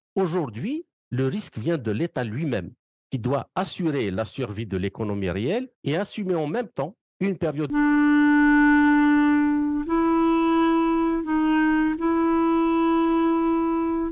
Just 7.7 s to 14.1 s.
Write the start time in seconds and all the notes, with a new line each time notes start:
7.70 D4
9.86 E4
11.23 D#4
11.98 E4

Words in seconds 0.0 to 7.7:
Aujourd'hui, le risque vient de l'État lui-même, qui doit assurer la survie de l'économie réelle et assumer en même temps une période